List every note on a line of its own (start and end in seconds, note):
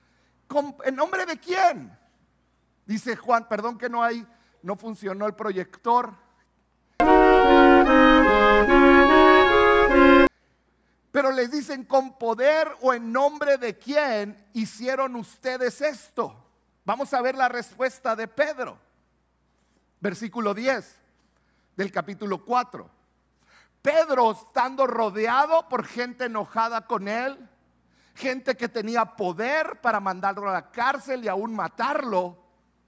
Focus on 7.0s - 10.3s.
7.00 7.41 D#4
7.00 7.45 F#4
7.00 7.83 F#5
7.06 7.84 A#4
7.43 7.83 C#4
7.43 7.85 F4
7.83 8.26 C4
7.83 8.24 D#4
7.83 8.21 D#5
7.83 10.27 G#5
8.21 8.65 G#3
8.21 8.65 G#4
8.21 8.62 C5
8.65 9.06 C#4
8.65 9.07 F4
8.65 9.89 C#5
9.07 9.44 D#4
9.07 9.47 F#4
9.44 9.85 F4
9.44 9.89 G#4
9.88 10.27 C#4
9.88 10.27 F4
9.88 10.27 C5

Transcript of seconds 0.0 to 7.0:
¿En nombre de quién? Dice Juan, perdón que no hay, no funcionó el proyector.